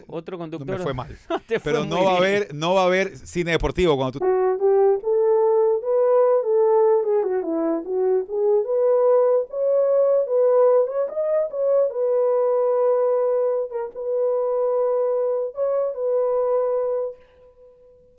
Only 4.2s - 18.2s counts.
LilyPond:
\new Staff \with { instrumentName = "horn" } { \time 4/4 \tempo 4 = 148 fis'4 g'4 a'2 | b'4. a'4. gis'8 fis'8 | e'4 fis'4 gis'4 b'4~ | b'4 cis''2 b'4~ |
b'8 cis''8 dis''4 cis''4 b'4~ | b'2.~ b'8 ais'8 | b'1 | cis''4 b'2. | }